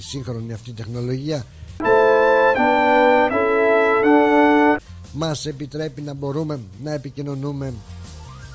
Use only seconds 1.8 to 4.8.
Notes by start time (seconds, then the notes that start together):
1.80 A3 E4 C5 A5
2.55 B3 D4 B4 G5
3.30 C#4 E4 A4 E5
4.03 D4 F#5